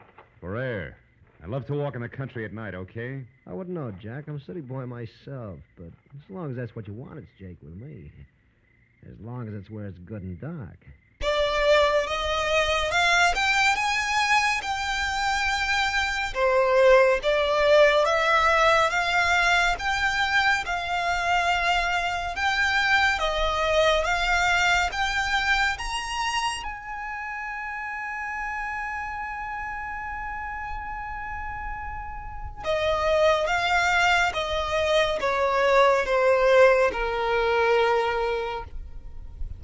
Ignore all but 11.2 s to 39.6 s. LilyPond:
\new Staff \with { instrumentName = "violin" } { \time 4/4 \tempo 4 = 70 d''4 dis''4 f''8 g''8 gis''4 | g''2 c''4 d''4 | e''4 f''4 g''4 f''4~ | f''4 g''4 dis''4 f''4 |
g''4 ais''4 gis''2~ | gis''1~ | gis''4 dis''4 f''4 dis''4 | cis''4 c''4 ais'2 | }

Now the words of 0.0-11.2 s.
For air. I love to walk in the country at night, okay? I wouldn't know, Jack. I'm a city boy myself, but as long as that's what you want, it's Jake with me. As long as it's where it's good and dark.